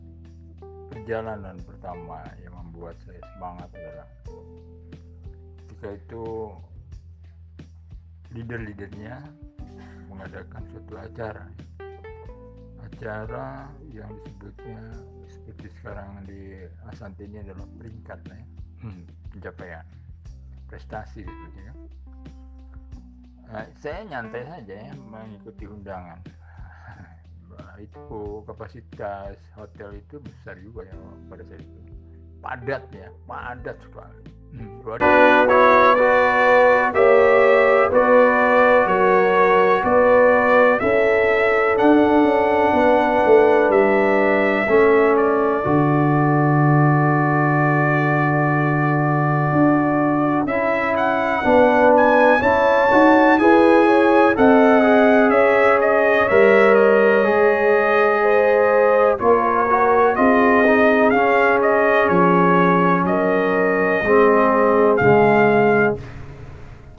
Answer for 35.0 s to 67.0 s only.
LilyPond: <<
  \new Staff \with { instrumentName = "trumpet" } { \time 4/4 \tempo 4 = 62 b'8 cis''8 d''4 e''4 d''4 | cis''4 d''4 e''4 fis''4~ | fis''4 e''4. d''4.~ | d''1 |
e''8 fis''4 gis''8 a''4 gis''4 | fis''4 e''8 dis''8 e''8 dis''4.~ | dis''4 cis''4 dis''4 f''8 dis''8 | cis''4 dis''2 f''4 | }
  \new Staff \with { instrumentName = "horn" } { \time 4/4 fis'4 b'4 cis''4 b'4 | ais'4 b'4 a'2 | b'2 a'2~ | a'1~ |
a'4 b'4 cis''4 b'8 cis''8 | dis''4 cis''2. | c''4 ais'4 gis'2~ | gis'4 ais'4 gis'2 | }
  \new Staff \with { instrumentName = "trombone" } { \time 4/4 d'8 e'8 fis'4 g'4 fis'4~ | fis'2 e'4 d'4~ | d'2 cis'4 fis'4~ | fis'1 |
e'4 d'4 e'8 fis'8 gis'4 | a'8 gis'4. ais'4 gis'4~ | gis'4 f'8 fis'8 f'8 dis'8 cis'4~ | cis'2 c'4 gis4 | }
  \new Staff \with { instrumentName = "tuba" } { \time 4/4 b2 ais4 b4 | fis4 b4 cis'4 d'8 cis'8 | b8 a8 g4 a4 d4~ | d2. d'4 |
cis'4 b4 cis'8 dis'8 e'4 | c'4 cis'4 g4 gis4~ | gis4 ais4 c'4 cis'4 | f4 fis4 gis4 cis4 | }
>>